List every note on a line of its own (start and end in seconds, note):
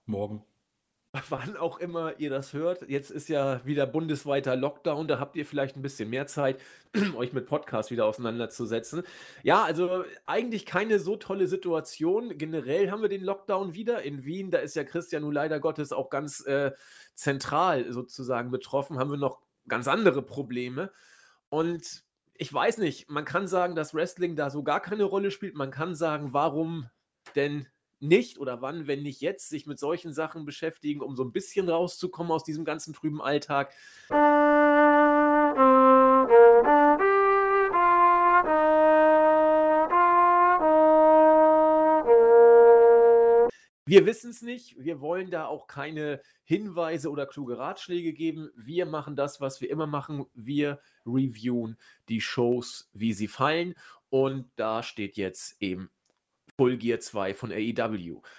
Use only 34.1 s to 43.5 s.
34.12 35.55 D4
35.55 36.27 C4
36.27 36.63 A#3
36.65 36.98 D4
36.98 37.71 G4
37.72 38.44 F4
38.44 39.89 D#4
39.90 40.60 F4
40.60 42.04 D#4
42.05 43.49 A#3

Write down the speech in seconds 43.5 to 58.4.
Wir wissen es nicht. Wir wollen da auch keine Hinweise oder kluge Ratschläge geben. Wir machen das, was wir immer machen. Wir reviewen die Shows, wie sie fallen. Und da steht jetzt eben Full Gear 2 von AEW